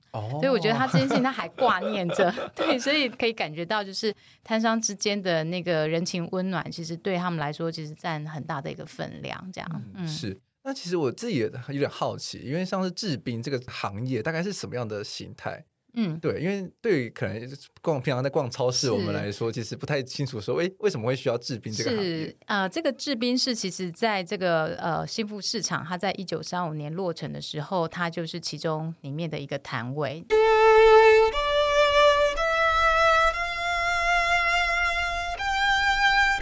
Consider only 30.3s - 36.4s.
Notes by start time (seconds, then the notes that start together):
30.30 A4
31.32 D5
32.37 E5
33.33 F5
35.38 G5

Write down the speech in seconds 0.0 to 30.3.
哦。所以我觉得他这件事情他还挂念着， 对，所以可以感觉到就是摊商之间的那个人情温暖，其实对他们来说其实占很大的一个分量，这样。嗯，是。那其实我自己也有点好奇，因为像是制冰这个行业，大概是什么样的形态？嗯，对，因为对于可能逛平常在逛超市我们来说，其实不太清楚说，哎，为什么会需要制冰这个行业？是呃，这个制冰是其实在这个呃新富市场，它在一九三五年落成的时候，它就是其中里面的一个摊位。